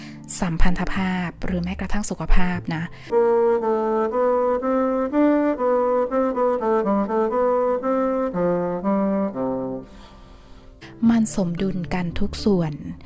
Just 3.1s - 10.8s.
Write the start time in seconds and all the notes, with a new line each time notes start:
3.10 A#3
3.60 A3
4.09 B3
4.60 C4
5.10 D4
5.57 B3
6.10 C4
6.33 B3
6.59 A3
6.83 G3
7.07 A3
7.29 B3
7.81 C4
8.32 F3
8.82 G3
9.31 C3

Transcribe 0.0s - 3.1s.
สัมพันธภาพหรือแม้กระทั่งสุขภาพนะ